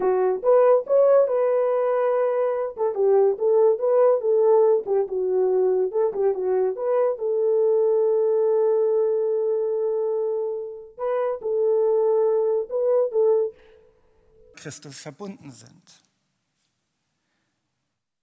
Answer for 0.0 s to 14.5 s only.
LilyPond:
\new Staff \with { instrumentName = "horn" } { \time 4/4 \tempo 4 = 142 fis'4 b'4 cis''4 b'4~ | b'2~ b'8 a'8 g'4 | a'4 b'4 a'4. g'8 | fis'2 a'8 g'8 fis'4 |
b'4 a'2.~ | a'1~ | a'2 b'4 a'4~ | a'2 b'4 a'4 | }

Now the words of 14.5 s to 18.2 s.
Christus verbunden sind.